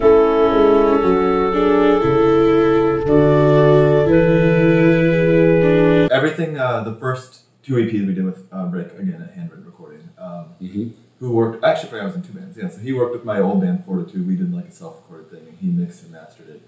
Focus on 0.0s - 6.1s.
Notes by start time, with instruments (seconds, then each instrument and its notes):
0.00 tuba A3, viola C#4, horn E4, clarinet A4
0.52 tuba G#3
1.02 tuba F#3, horn F#4
1.52 viola D4, horn G#4
2.00 tuba C#3, viola E4, horn A4
3.05 tuba D3, viola F#4, clarinet D5
4.04 tuba E3, viola E4, clarinet B4
5.09 horn G#4
5.62 viola D4